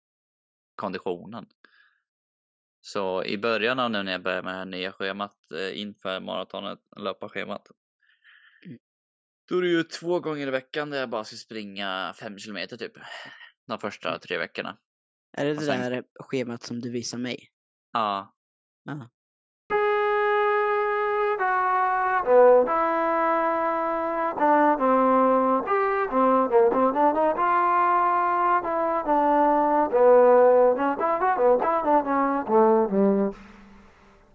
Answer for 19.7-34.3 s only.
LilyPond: \new Staff \with { instrumentName = "trombone" } { \time 4/4 \tempo 4 = 141 gis'1 | fis'2 b4 e'4~ | e'2. d'4 | c'2 g'4 c'4 |
ais8 c'8 d'8 dis'8 f'2~ | f'4 e'4 d'2 | b2 cis'8 e'8 fis'8 b8 | e'8 d'8 cis'4 a4 g4 | }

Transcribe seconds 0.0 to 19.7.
konditionen. Så i början av nu när jag började med det här nya schemat eh, inför maratonet, löparschemat. Mm. Då är det ju två gånger i veckan där jag bara ska springa fem kilometer typ. De första Mm. tre veckorna. Är det och det sen- där schemat som du visar mig? Ja. Ja.